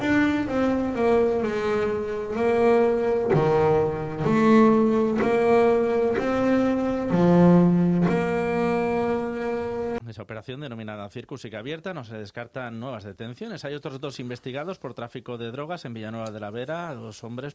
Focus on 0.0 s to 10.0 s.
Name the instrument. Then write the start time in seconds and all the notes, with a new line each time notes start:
double bass
0.00 D4
0.47 C4
0.95 A#3
1.42 G#3
2.35 A#3
3.33 D#3
4.24 A3
5.21 A#3
6.17 C4
7.10 F3
8.08 A#3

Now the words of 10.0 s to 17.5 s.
Esa operación denominada Circus sigue abierta, no se descartan nuevas detenciones. Hay otros dos investigados por tráfico de drogas en Villanueva de la Vera, dos hombres